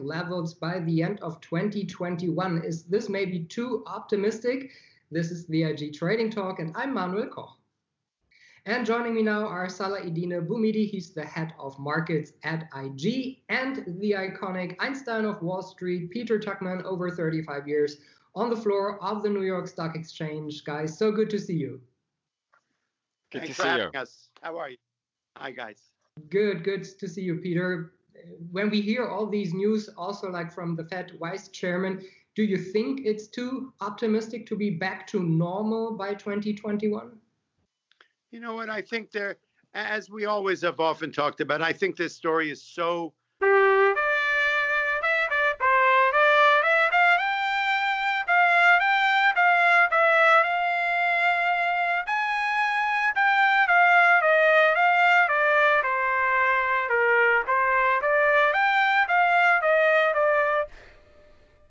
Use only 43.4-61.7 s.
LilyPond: \new Staff \with { instrumentName = "trumpet" } { \time 4/4 \tempo 4 = 111 g'4 d''2 e''8 d''8 | c''4 d''4 e''8 f''8 g''4~ | g''4 f''4 g''4 f''4 | e''4 f''2. |
gis''2 g''4 f''4 | dis''4 f''4 d''4 c''4~ | c''4 ais'4 c''4 d''4 | g''4 f''4 dis''4 d''4 | }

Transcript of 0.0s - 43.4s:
levels by the end of 2021. Is this maybe too optimistic? This is the IG Trading Talk, and I'm Manuel Koch. And joining me now are Salah-Eddine Bouhmidi. He's the head of markets at IG, and the iconic Einstein of Wall Street, Peter Tuchman, over 35 years on the floor of the New York Stock Exchange. Guys, so good to see you. Good Thanks to see you. Us. How are you? Hi, guys. Good, good to see you, Peter. When we hear all these news, also like from the Fed vice chairman, do you think it's too optimistic to be back to normal by 2021? You know what? I think there, as we always have often talked about, I think this story is so,